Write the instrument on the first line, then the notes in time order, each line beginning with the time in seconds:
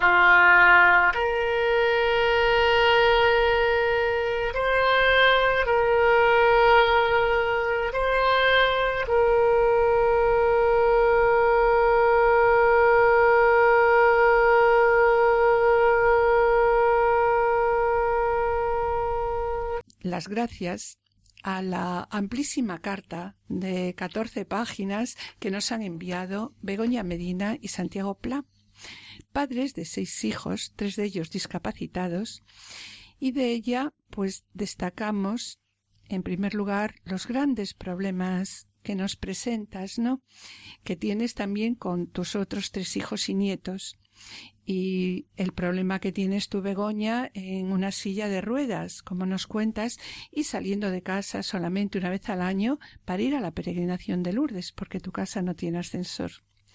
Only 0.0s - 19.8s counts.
oboe
0.00 F4
1.14 A#4
4.54 C5
5.66 A#4
7.92 C5
9.07 A#4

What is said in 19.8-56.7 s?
las gracias a la amplísima carta de 14 páginas que nos han enviado Begoña Medina y Santiago Pla, padres de seis hijos, tres de ellos discapacitados, y de ella pues destacamos en primer lugar los grandes problemas que nos presentas, ¿no? Que tienes también con tus otros tres hijos y nietos y el problema que tienes tu Begoña en una silla de ruedas, como nos cuentas, y saliendo de casa solamente una vez al año para ir a la peregrinación de Lourdes, porque tu casa no tiene ascensor.